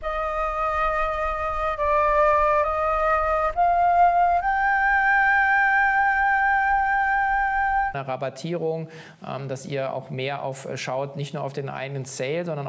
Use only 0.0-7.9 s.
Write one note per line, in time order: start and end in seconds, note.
0.02 1.77 D#5
1.77 2.63 D5
2.63 3.51 D#5
3.54 4.41 F5
4.41 7.94 G5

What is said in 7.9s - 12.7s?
der Rabattierung, ähm, dass ihr auch mehr auf äh, schaut, nicht nur auf den eigenen Sale, sondern